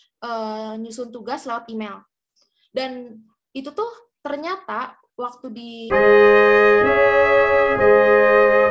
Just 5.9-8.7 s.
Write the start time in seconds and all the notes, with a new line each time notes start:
5.90 G#3 G#4 C5 D#5
6.82 C#4 C#5 E5
7.77 G#3 C5 D#5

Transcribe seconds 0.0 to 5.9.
uh, nyusun tugas lewat email. Dan itu tuh ternyata waktu di